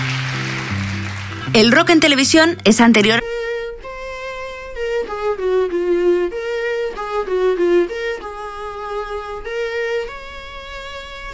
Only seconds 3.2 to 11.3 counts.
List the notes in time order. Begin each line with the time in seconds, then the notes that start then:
3.20 A#4
3.82 C5
4.75 A#4
5.07 G#4
5.38 F#4
5.70 F4
6.31 A#4
6.96 G#4
7.27 F#4
7.56 F4
7.89 A#4
8.20 G#4
9.45 A#4
10.08 C#5